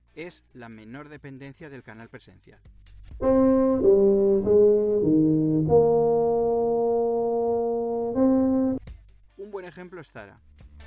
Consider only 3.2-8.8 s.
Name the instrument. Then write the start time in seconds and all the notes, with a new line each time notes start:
tuba
3.21 C4
3.82 G3
4.44 G#3
5.02 D#3
5.68 A#3
8.14 C4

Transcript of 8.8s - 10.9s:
Un buen ejemplo es Zara.